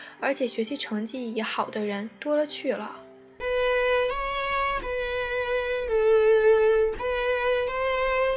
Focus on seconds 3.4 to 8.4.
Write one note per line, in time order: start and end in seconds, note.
3.40 4.10 B4
4.10 4.80 C#5
4.82 5.88 B4
5.88 6.94 A4
6.98 7.67 B4
7.67 8.37 C5